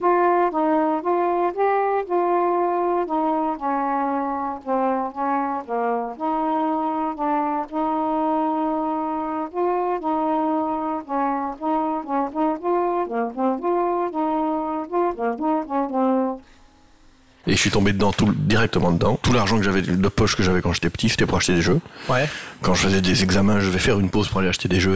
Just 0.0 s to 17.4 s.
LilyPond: \new Staff \with { instrumentName = "saxophone" } { \time 4/4 \tempo 4 = 117 f'4 dis'4 f'4 g'4 | f'2 dis'4 cis'4~ | cis'4 c'4 cis'4 ais4 | dis'2 d'4 dis'4~ |
dis'2~ dis'8 f'4 dis'8~ | dis'4. cis'4 dis'4 cis'8 | dis'8 f'4 ais8 c'8 f'4 dis'8~ | dis'4 f'8 ais8 dis'8 cis'8 c'4 | }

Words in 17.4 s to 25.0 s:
et je suis tombé dedans tout, directement dedans. Tout l'argent que j'avais de poche que j'avais quand j'étais petit c'était pour acheter des jeux. Ouais. quand je faisais des examens, je vais faire une pause pour aller acheter des jeux,